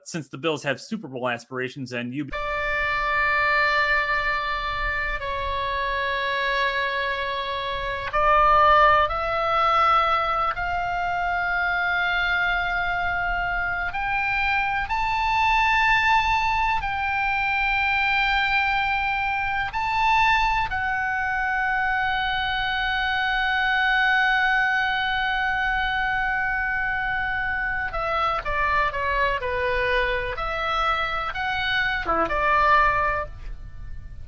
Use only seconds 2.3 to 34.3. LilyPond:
\new Staff \with { instrumentName = "oboe" } { \time 4/4 \tempo 4 = 62 d''2. cis''4~ | cis''2 d''4 e''4~ | e''8 f''2.~ f''8 | g''4 a''2 g''4~ |
g''2 a''4 fis''4~ | fis''1~ | fis''2~ fis''8 e''8 d''8 cis''8 | b'4 e''4 fis''8. e'16 d''4 | }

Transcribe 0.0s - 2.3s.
since the Bills have Super Bowl aspirations and UB